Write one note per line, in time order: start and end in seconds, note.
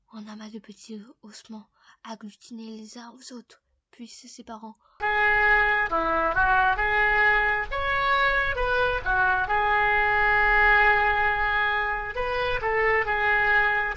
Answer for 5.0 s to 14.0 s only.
5.00 5.90 G#4
5.90 6.34 E4
6.34 6.76 F#4
6.76 7.65 G#4
7.71 8.55 C#5
8.55 9.00 B4
9.04 9.47 F#4
9.47 12.15 G#4
12.15 12.60 B4
12.61 13.05 A4
13.05 13.95 G#4